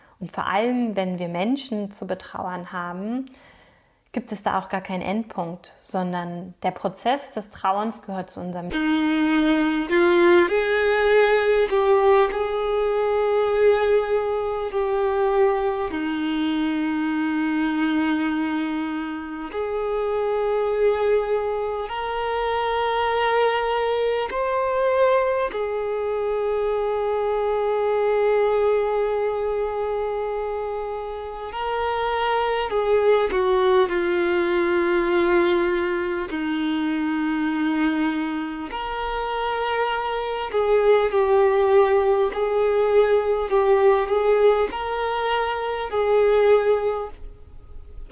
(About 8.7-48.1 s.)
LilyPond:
\new Staff \with { instrumentName = "violin" } { \time 4/4 \tempo 4 = 50 dis'4 f'8 gis'4 g'8 gis'4~ | gis'4 g'4 dis'2~ | dis'4 gis'2 ais'4~ | ais'4 c''4 gis'2~ |
gis'2. ais'4 | gis'8 fis'8 f'2 dis'4~ | dis'4 ais'4. gis'8 g'4 | gis'4 g'8 gis'8 ais'4 gis'4 | }